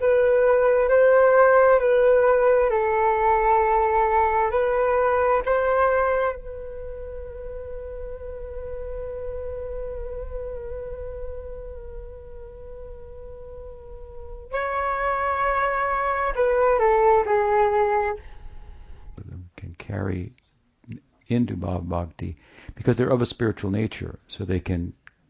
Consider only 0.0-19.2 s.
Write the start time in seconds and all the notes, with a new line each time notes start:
0.00 B4
0.89 C5
1.79 B4
2.70 A4
4.51 B4
5.45 C5
6.36 B4
14.52 C#5
16.35 B4
16.79 A4
17.25 G#4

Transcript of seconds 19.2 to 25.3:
of them, can carry into Bhava Bhakti because they're of a spiritual nature, so they can